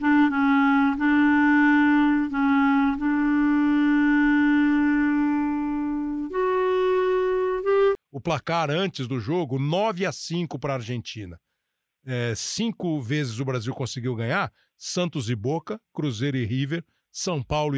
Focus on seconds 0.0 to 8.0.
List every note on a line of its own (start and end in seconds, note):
0.00 0.29 D4
0.29 0.96 C#4
0.97 2.30 D4
2.30 2.96 C#4
2.97 6.30 D4
6.30 7.63 F#4
7.63 7.95 G4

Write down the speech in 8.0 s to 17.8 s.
O placar antes do jogo, 9 a 5 para a Argentina. É, cinco vezes o Brasil conseguiu ganhar: Santos e Boca, Cruzeiro e River, São Paulo